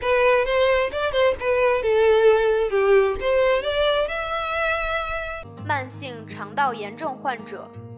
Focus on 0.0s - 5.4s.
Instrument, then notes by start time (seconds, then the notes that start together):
violin
0.01 B4
0.45 C5
0.92 D5
1.12 C5
1.40 B4
1.82 A4
2.70 G4
3.20 C5
3.62 D5
4.08 E5